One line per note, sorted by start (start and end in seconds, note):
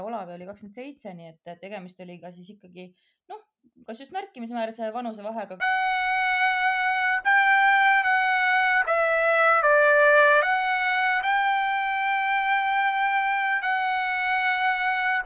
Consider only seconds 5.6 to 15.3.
5.60 7.20 F#5
7.24 8.03 G5
8.03 8.83 F#5
8.86 9.62 E5
9.62 10.42 D5
10.42 11.22 F#5
11.23 13.62 G5
13.62 15.22 F#5